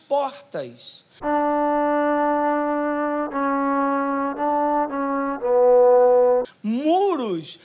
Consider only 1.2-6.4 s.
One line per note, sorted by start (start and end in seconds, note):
1.22 3.31 D4
3.31 4.36 C#4
4.36 4.88 D4
4.88 5.40 C#4
5.40 6.45 B3